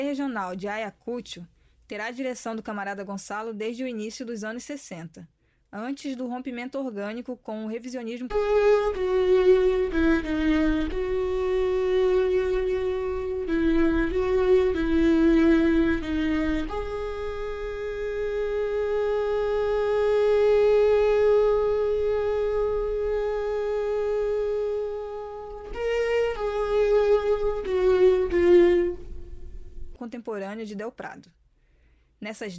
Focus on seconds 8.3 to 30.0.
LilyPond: \new Staff \with { instrumentName = "viola" } { \time 4/4 \tempo 4 = 93 gis'4 fis'4. e'8 dis'4 | fis'1 | e'4 fis'4 e'2 | dis'4 gis'2.~ |
gis'1~ | gis'1~ | gis'2. ais'4 | gis'2 fis'4 f'4 | }